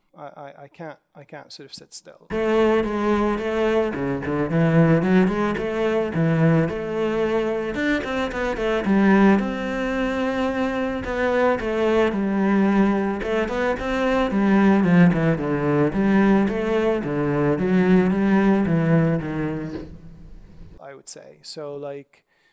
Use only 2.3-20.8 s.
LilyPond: \new Staff \with { instrumentName = "cello" } { \time 4/4 \tempo 4 = 110 a4 gis4 a4 cis8 d8 | e4 fis8 gis8 a4 e4 | a2 d'8 c'8 b8 a8 | g4 c'2. |
b4 a4 g2 | a8 b8 c'4 g4 f8 e8 | d4 g4 a4 d4 | fis4 g4 e4 dis4 | }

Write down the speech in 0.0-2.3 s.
I, I, can't I can't sort of sit still.